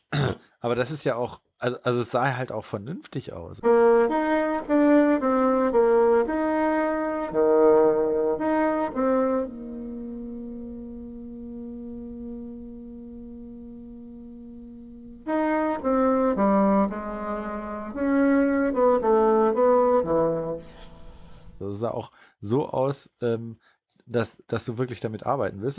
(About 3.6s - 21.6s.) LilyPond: \new Staff \with { instrumentName = "bassoon" } { \time 4/4 \tempo 4 = 113 ais4 dis'4 d'4 c'4 | ais4 dis'2 dis4~ | dis4 dis'4 c'4 ais4~ | ais1~ |
ais1~ | ais2 dis'4 c'4 | g4 gis2 cis'4~ | cis'8 b8 a4 b4 e4 | }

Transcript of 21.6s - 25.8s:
Also es sah auch so aus, ähm, dass, dass du wirklich damit arbeiten wirst.